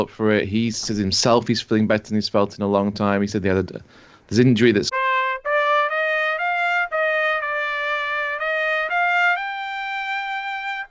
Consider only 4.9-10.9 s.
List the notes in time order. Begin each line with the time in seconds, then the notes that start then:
4.91 C5
5.45 D5
5.89 D#5
6.38 F5
6.91 D#5
7.41 D5
8.39 D#5
8.89 F5
9.36 G5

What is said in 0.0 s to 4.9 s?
up for it. He says himself he's feeling better than he's felt in a long time. He said the other there's injury that's